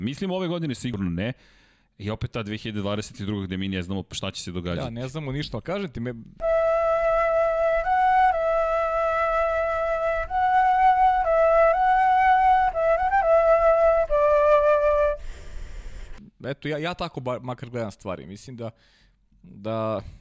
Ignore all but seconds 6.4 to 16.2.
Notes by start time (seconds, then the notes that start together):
6.40 E5
7.84 F#5
8.32 E5
10.27 F#5
11.24 E5
11.73 F#5
12.73 E5
12.97 F#5
13.10 G5
13.21 E5
14.09 D5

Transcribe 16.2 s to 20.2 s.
eto, ja, ja tako bar, makar gledam stvari. Mislim da, da